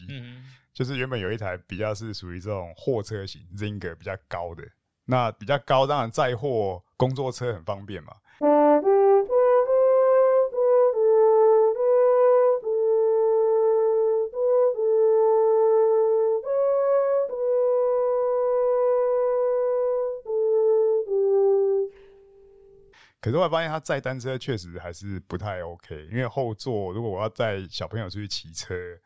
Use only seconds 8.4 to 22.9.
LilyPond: \new Staff \with { instrumentName = "horn" } { \time 4/4 \tempo 4 = 142 d'4 g'4 b'4 c''4~ | c''4 b'4 a'2 | b'2 a'2~ | a'2 b'4 a'4~ |
a'2. cis''4~ | cis''4 b'2.~ | b'1 | a'2 g'2 | }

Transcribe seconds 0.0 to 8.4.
嗯，就是原本有一台比较是属于这种货车型，Zinger 比较高的，那比较高，当然载货工作车很方便嘛。